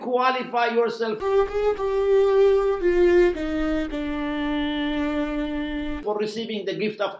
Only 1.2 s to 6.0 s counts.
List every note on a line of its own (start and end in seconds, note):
1.20 1.47 G4
1.48 1.75 G#4
1.77 2.80 G4
2.80 3.34 F4
3.34 3.88 D#4
3.90 6.03 D4